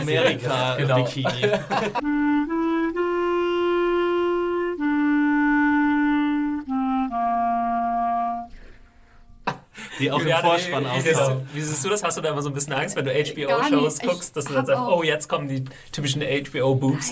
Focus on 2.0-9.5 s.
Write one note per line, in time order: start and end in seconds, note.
2.00 2.46 D4
2.46 2.92 E4
2.93 4.77 F4
4.77 6.62 D4
6.66 7.09 C4
7.09 8.47 A#3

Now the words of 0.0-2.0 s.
Amerika-Bikini,